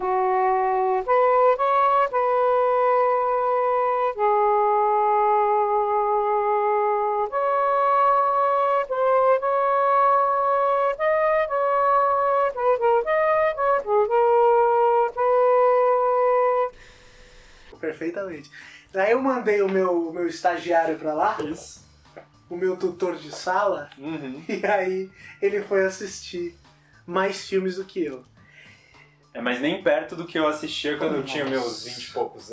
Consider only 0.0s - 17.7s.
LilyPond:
\new Staff \with { instrumentName = "saxophone" } { \time 4/4 \tempo 4 = 115 fis'2 b'4 cis''4 | b'1 | gis'1~ | gis'2 cis''2~ |
cis''4 c''4 cis''2~ | cis''4 dis''4 cis''2 | b'8 ais'8 dis''4 cis''8 gis'8 ais'4~ | ais'4 b'2. | }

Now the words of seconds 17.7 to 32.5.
Perfeitamente. Daí eu mandei o meu, o meu estagiário pra lá, Isso. o meu tutor de sala, Uhum. e aí ele foi assistir mais filmes do que eu. É, mas nem perto do que eu assistia quando eu tinha Nossa. meus 20 e poucos